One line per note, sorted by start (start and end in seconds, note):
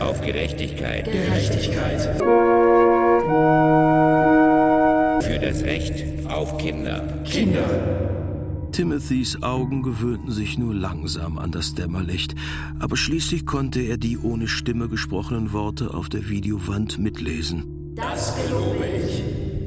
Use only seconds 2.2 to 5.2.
2.20 3.23 A#3
2.20 3.21 F4
2.20 5.20 A#4
2.20 3.20 C#5
3.23 4.21 D#3
3.23 5.20 D#4
3.23 5.20 F#5
4.21 5.20 D#4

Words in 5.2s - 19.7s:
Für das Recht auf Kinder. Kinder. Timothys Augen gewöhnten sich nur langsam an das Dämmerlicht, aber schließlich konnte er die ohne Stimme gesprochenen Worte auf der Videowand mitlesen. Das gelobe ich.